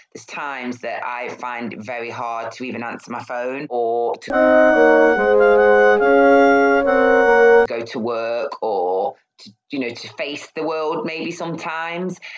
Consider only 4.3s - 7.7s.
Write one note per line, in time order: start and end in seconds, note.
4.30 4.73 C4
4.30 5.14 D#4
4.30 4.72 D#5
4.30 5.36 F#5
4.72 5.16 A#3
4.72 5.15 C#5
5.14 6.00 G#3
5.14 6.83 G#4
5.14 5.99 C5
5.38 5.56 F5
5.56 5.98 F#5
5.99 6.84 C#4
5.99 7.66 C#5
5.99 6.83 F5
6.84 7.25 C4
6.84 7.66 A#4
6.84 7.66 F#5
7.25 7.66 A#3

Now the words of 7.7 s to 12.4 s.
go to work or to, you know to face the world maybe sometimes.